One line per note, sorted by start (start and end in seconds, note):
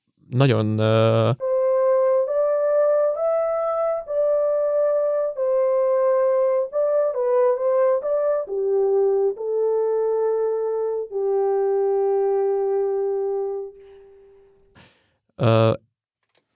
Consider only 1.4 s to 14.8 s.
1.40 2.27 C5
2.27 3.15 D5
3.15 4.04 E5
4.06 5.36 D5
5.36 6.68 C5
6.71 7.14 D5
7.14 7.57 B4
7.57 8.01 C5
8.02 8.46 D5
8.47 9.35 G4
9.36 11.10 A4
11.10 13.75 G4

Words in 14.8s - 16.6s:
uh,